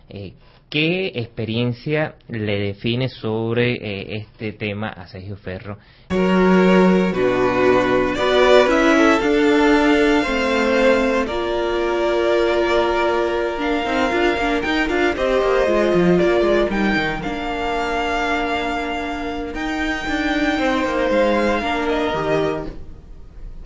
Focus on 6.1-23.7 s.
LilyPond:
<<
  \new Staff \with { instrumentName = "violin" } { \time 4/4 \tempo 4 = 116 cis''2 b'2 | d''4 e''4 f''2~ | f''2 d''2~ | d''2~ d''8 f''4.~ |
f''8 g''8 f''8 dis''2 d''8~ | d''8 g''4 f''2~ f''8~ | f''2 g''2~ | g''4 f''4. dis''4. | }
  \new Staff \with { instrumentName = "violin" } { \time 4/4 ais'2 fis'2 | b'4. a'2~ a'8 | c''2 ais'2~ | ais'1~ |
ais'4. c''2 ais'8~ | ais'1~ | ais'1 | c''2 ais'2 | }
  \new Staff \with { instrumentName = "viola" } { \time 4/4 fis'2 d'2 | fis'4 e'4 d'2 | c'2 f'2~ | f'2~ f'8 d'8 dis'8 f'8 |
d'8 dis'8 f'8 g'4 f'4.~ | f'8 dis'4 d'2~ d'8~ | d'2 dis'2~ | dis'2 d'4 g'4 | }
  \new Staff \with { instrumentName = "cello" } { \time 4/4 fis2 b,2 | b4 cis'4 d'2 | a2 ais2~ | ais2. c'8 d'8 |
ais8 dis'8 d'8 c'8 ais8 gis8 f8 ais8 | gis8 g8 dis8 ais2~ ais8~ | ais2 dis'4 d'4 | c'8 ais8 gis4 ais4 dis4 | }
>>